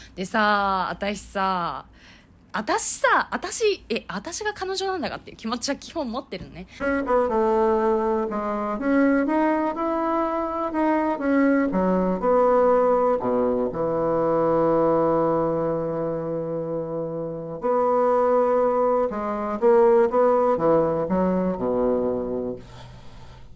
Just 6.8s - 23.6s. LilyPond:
\new Staff \with { instrumentName = "bassoon" } { \time 4/4 \tempo 4 = 122 cis'8 b8 a2 gis4 | cis'4 dis'4 e'2 | dis'4 cis'4 fis4 b4~ | b4 b,4 e2~ |
e1~ | e2 b2~ | b4 gis4 ais4 b4 | e4 fis4 b,2 | }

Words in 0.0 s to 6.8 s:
でさ、私さ、私さ、私、え、私が彼女なんだかっていう気持ちは基本持ってるのね。